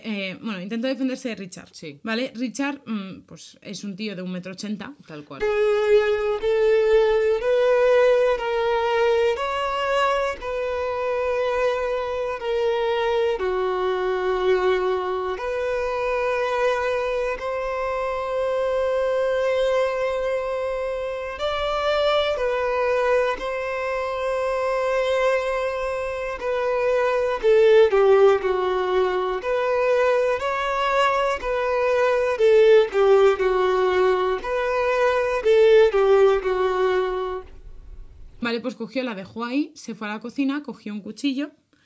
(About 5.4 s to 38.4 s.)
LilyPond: \new Staff \with { instrumentName = "violin" } { \time 4/4 \tempo 4 = 60 gis'4 a'4 b'4 ais'4 | cis''4 b'2 ais'4 | fis'2 b'2 | c''1 |
d''4 b'4 c''2~ | c''4 b'4 a'8 g'8 fis'4 | b'4 cis''4 b'4 a'8 g'8 | fis'4 b'4 a'8 g'8 fis'4 | }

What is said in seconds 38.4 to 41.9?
¿vale? Pues cogió, la dejó ahí, se fue a la cocina, cogió un cuchillo,